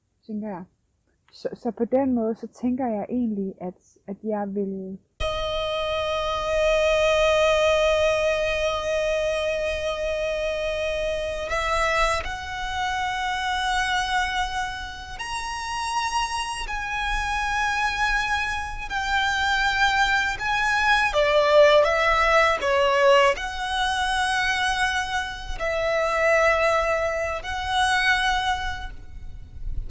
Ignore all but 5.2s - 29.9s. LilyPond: \new Staff \with { instrumentName = "violin" } { \time 4/4 \tempo 4 = 81 dis''1~ | dis''1~ | dis''8 e''4 fis''2~ fis''8~ | fis''4. ais''2 gis''8~ |
gis''2~ gis''8 g''4.~ | g''8 gis''4 d''4 e''4 cis''8~ | cis''8 fis''2. e''8~ | e''2 fis''2 | }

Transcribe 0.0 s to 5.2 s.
tænker jeg. Så, så på den måde, så tænker jeg egentlig, at, at jeg vil